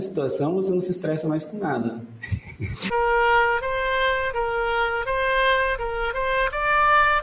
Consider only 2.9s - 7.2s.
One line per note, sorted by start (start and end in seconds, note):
2.90 3.61 A#4
3.61 4.33 C5
4.34 5.06 A#4
5.06 5.78 C5
5.78 6.14 A#4
6.14 6.50 C5
6.51 7.22 D5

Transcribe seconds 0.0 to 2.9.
situação você não se estressa mais com nada.